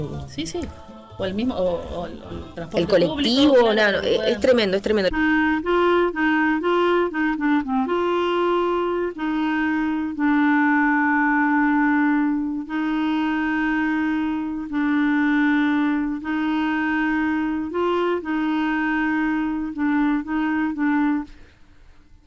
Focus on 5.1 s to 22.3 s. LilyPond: \new Staff \with { instrumentName = "clarinet" } { \time 4/4 \tempo 4 = 119 dis'4 f'4 dis'4 f'4 | dis'8 d'8 c'8 f'2~ f'8 | dis'2 d'2~ | d'2. dis'4~ |
dis'2. d'4~ | d'2 dis'2~ | dis'4 f'4 dis'2~ | dis'4 d'4 dis'4 d'4 | }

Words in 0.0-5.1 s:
sí, sí o el mismo o, el, transporte el colectivo, es tremendo, es tremendo.